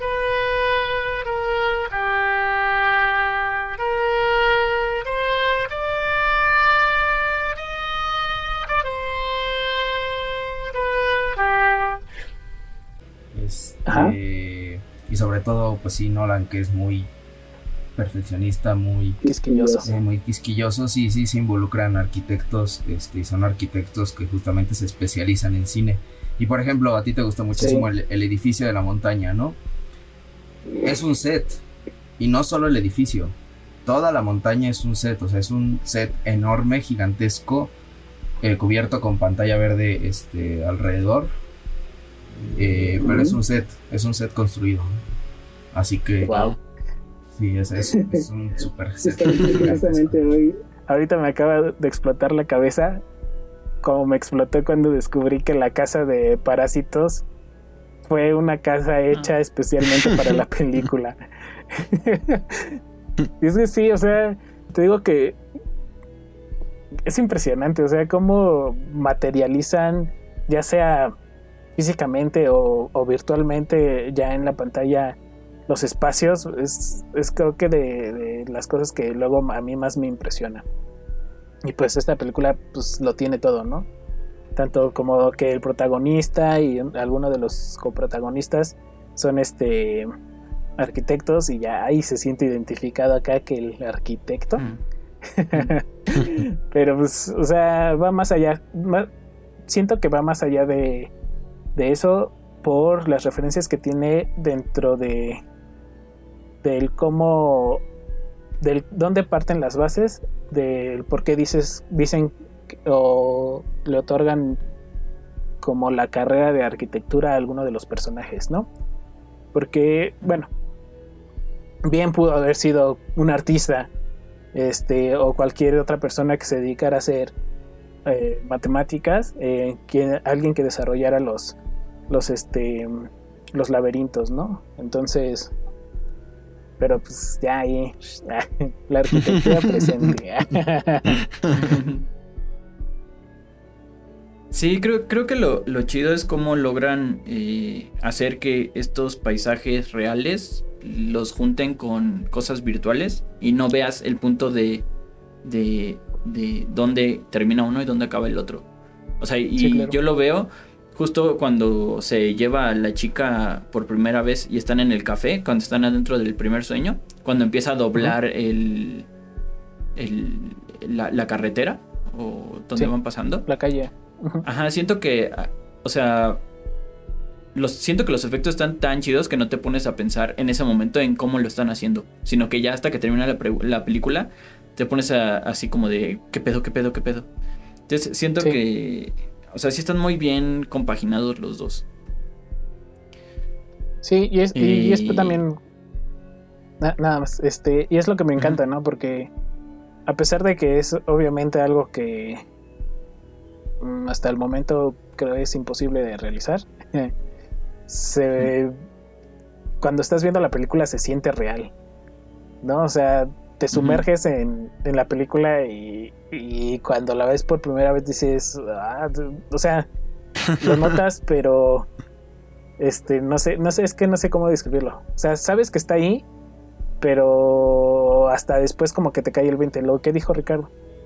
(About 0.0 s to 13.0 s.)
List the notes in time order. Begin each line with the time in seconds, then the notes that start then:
0.00 B4
1.25 A#4
1.91 G4
3.78 A#4
5.05 C5
5.69 D5
7.56 D#5
8.68 D5
8.84 C5
10.73 B4
11.37 G4